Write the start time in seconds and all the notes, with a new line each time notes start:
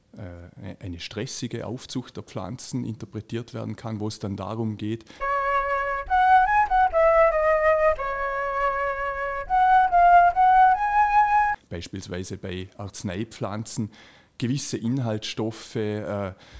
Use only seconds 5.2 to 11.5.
5.20 C#5
6.08 F#5
6.46 G#5
6.68 F#5
6.92 E5
7.31 D#5
7.97 C#5
9.46 F#5
9.89 F5
10.33 F#5
10.74 G#5